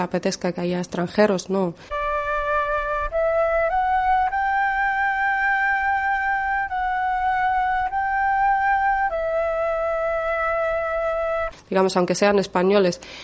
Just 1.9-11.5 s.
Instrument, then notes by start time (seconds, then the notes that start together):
flute
1.90 D5
3.11 E5
3.69 F#5
4.30 G5
6.68 F#5
7.90 G5
9.10 E5